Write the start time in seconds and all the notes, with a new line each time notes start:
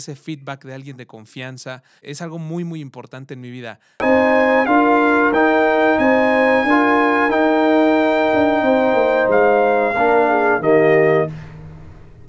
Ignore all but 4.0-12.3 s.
4.00 C4 D#4 C5 G#5
4.66 D4 F4 A#4 F5
5.31 D#4 G5
5.98 C4 C5 G#5
6.64 D4 F4 A#4
7.29 D#4 G5
8.33 D4
8.62 C4 C5
8.93 A#3
9.27 G#3 F5
9.94 A#3 D4 A#4
10.27 G#4
10.59 D#3 A#3 G4 D#5